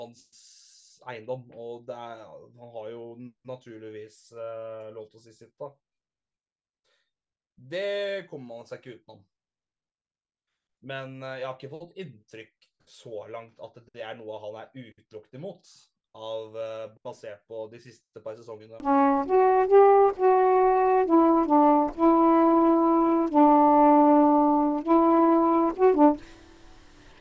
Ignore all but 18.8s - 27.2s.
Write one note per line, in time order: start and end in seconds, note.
18.80 19.25 C#4
19.25 19.67 F#4
19.67 20.11 G4
20.16 21.05 F#4
21.05 21.46 E4
21.46 21.90 D4
21.94 23.29 E4
23.29 24.82 D4
24.82 25.72 E4
25.76 25.94 F#4
25.94 26.16 D4